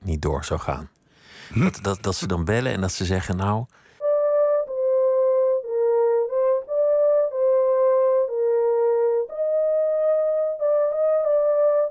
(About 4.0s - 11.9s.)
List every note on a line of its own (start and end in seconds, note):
4.00 4.66 D5
4.67 5.63 C5
5.63 6.29 A#4
6.29 6.62 C5
6.67 7.31 D5
7.31 8.28 C5
8.28 9.27 A#4
9.29 10.59 D#5
10.59 10.92 D5
10.92 11.24 D#5
11.24 11.90 D5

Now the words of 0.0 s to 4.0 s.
niet door zou gaan. Hm? Dat, dat, dat ze dan bellen en dat ze zeggen: Nou,